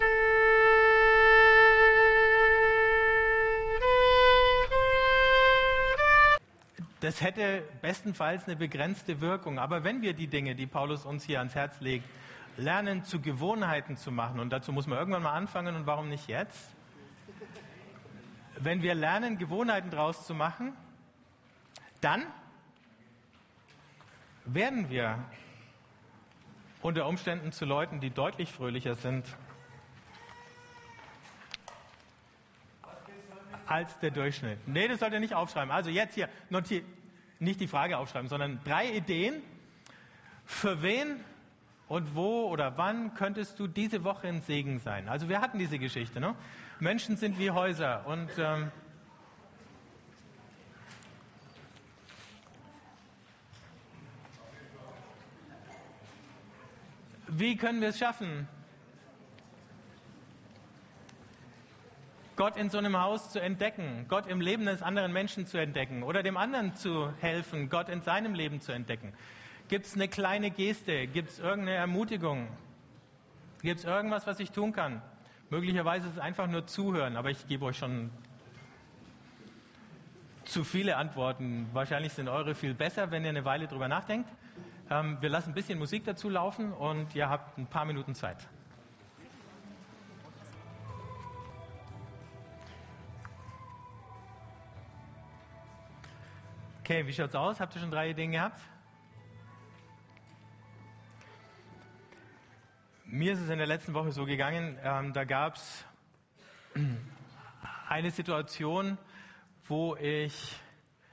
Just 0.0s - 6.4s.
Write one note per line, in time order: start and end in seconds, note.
0.00 3.80 A4
3.80 4.65 B4
4.71 5.97 C5
5.97 6.38 D5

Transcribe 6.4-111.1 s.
das hätte bestenfalls eine begrenzte Wirkung. Aber wenn wir die Dinge, die Paulus uns hier ans Herz legt, lernen zu Gewohnheiten zu machen, und dazu muss man irgendwann mal anfangen, und warum nicht jetzt? Wenn wir lernen, Gewohnheiten draus zu machen, dann werden wir unter Umständen zu Leuten, die deutlich fröhlicher sind als der Durchschnitt. Nee, das sollt ihr nicht aufschreiben. Also jetzt hier, notier, nicht die Frage aufschreiben, sondern drei Ideen, für wen und wo oder wann könntest du diese Woche ein Segen sein? Also wir hatten diese Geschichte. Ne? Menschen sind wie Häuser und ähm, wie können wir es schaffen? Gott in so einem Haus zu entdecken, Gott im Leben des anderen Menschen zu entdecken oder dem anderen zu helfen, Gott in seinem Leben zu entdecken. Gibt es eine kleine Geste? Gibt es irgendeine Ermutigung? Gibt es irgendwas, was ich tun kann? Möglicherweise ist es einfach nur zuhören, aber ich gebe euch schon zu viele Antworten. Wahrscheinlich sind eure viel besser, wenn ihr eine Weile drüber nachdenkt. Ähm, wir lassen ein bisschen Musik dazu laufen und ihr habt ein paar Minuten Zeit. Okay, wie schaut's aus? Habt ihr schon drei Ideen gehabt? Mir ist es in der letzten Woche so gegangen, ähm, da gab es eine Situation, wo ich